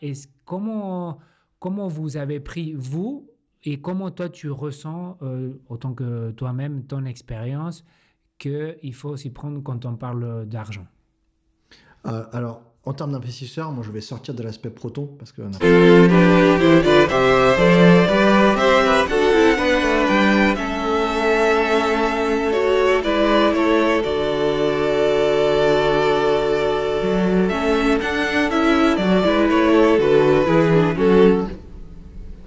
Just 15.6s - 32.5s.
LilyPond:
<<
  \new Staff \with { instrumentName = "violin" } { \time 4/4 \tempo 4 = 121 a'4 b'4 c''8 d''8 e''4 | d''2 e''4 fis''4~ | fis''4 g''4 e''2~ | e''2 cis''4 d''4 |
cis''4 d''2.~ | d''1 | e''4 fis''4 e''4 d''4 | cis''4 b'2 a'4 | }
  \new Staff \with { instrumentName = "violin" } { \time 4/4 f'4 g'4. b'8 c''4~ | c''4 b'4 c''8 b'8 a'4 | b'2 a'2~ | a'2. b'4 |
a'1~ | a'1~ | a'2.~ a'8 b'8~ | b'8 a'4. gis'4 fis'4 | }
  \new Staff \with { instrumentName = "viola" } { \time 4/4 c'4 d'4 e'8 f'8 g'4 | a'4 g'2 fis'8 e'8 | d'2 cis'2~ | cis'2 fis'4 e'4~ |
e'4 fis'2.~ | fis'1 | cis'4 d'4 e'4 fis'8 e'8~ | e'4 fis'4 e'8 d'8 cis'4 | }
  \new Staff \with { instrumentName = "cello" } { \time 4/4 f2 e8 d8 c4 | f4 g4 c'4 d'8 c'8 | b8 a8 g4 a2~ | a2. gis4 |
a4 d2.~ | d2. fis4 | a4 d'4 cis'4 fis8 gis8 | a4 d4 e4 fis4 | }
>>